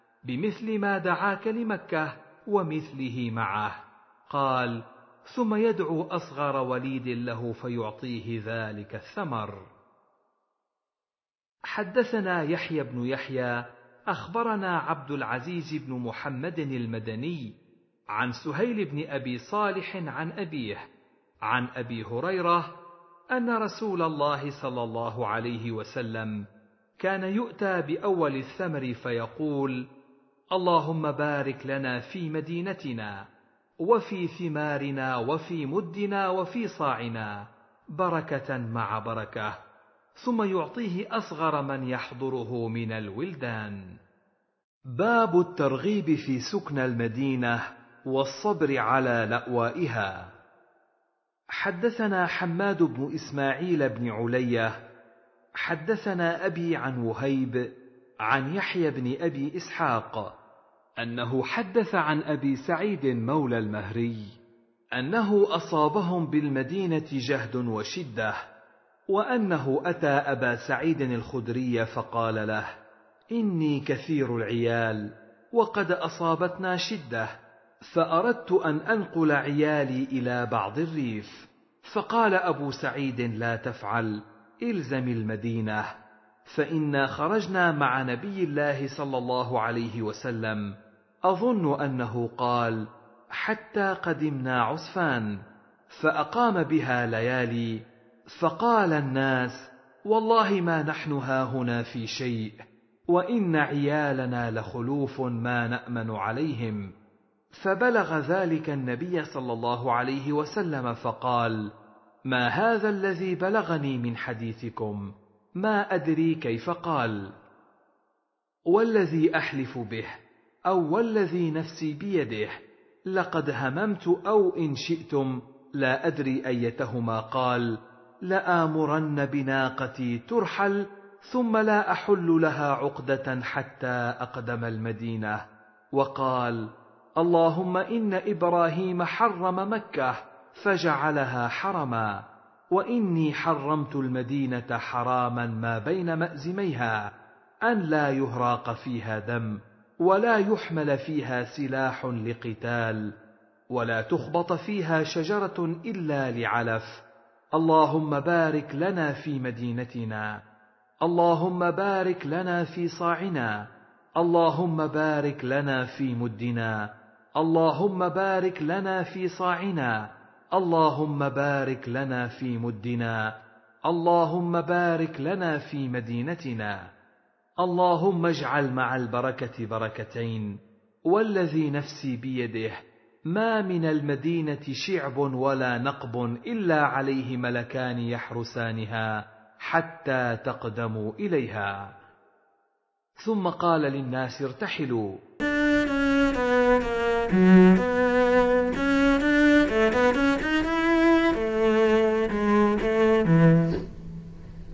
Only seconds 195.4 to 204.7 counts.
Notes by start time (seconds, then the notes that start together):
195.40 D4
195.87 C#4
196.34 B3
196.81 A#3
197.31 F#3
197.76 B3
198.75 C#4
199.21 D4
199.69 A3
199.92 B3
200.14 C#4
200.42 D#4
200.64 E4
201.34 A3
202.30 G#3
202.81 A3
203.25 E3